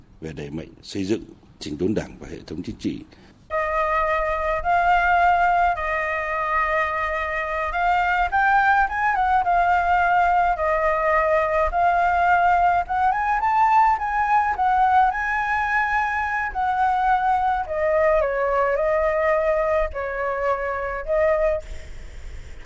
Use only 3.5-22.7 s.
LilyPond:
\new Staff \with { instrumentName = "flute" } { \time 4/4 \tempo 4 = 106 dis''2 f''2 | dis''2.~ dis''8 f''8~ | f''8 g''4 gis''8 fis''8 f''4.~ | f''8 dis''2 f''4.~ |
f''8 fis''8 gis''8 a''4 gis''4 fis''8~ | fis''8 gis''2~ gis''8 fis''4~ | fis''4 dis''4 cis''4 dis''4~ | dis''4 cis''2 dis''4 | }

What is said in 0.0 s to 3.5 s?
về đẩy mạnh xây dựng chỉnh đốn đảng và hệ thống chính trị.